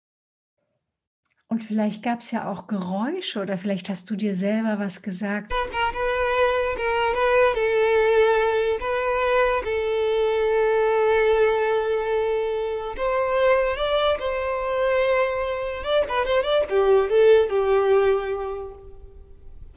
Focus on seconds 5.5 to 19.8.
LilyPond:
\new Staff \with { instrumentName = "violin" } { \time 4/4 \tempo 4 = 145 b'8 ais'8 b'2 ais'4 | b'4 a'2. | b'2 a'2~ | a'1~ |
a'2 c''2 | d''4 c''2.~ | c''4 d''8 b'8 c''8 d''8 g'4 | a'4 g'2. | }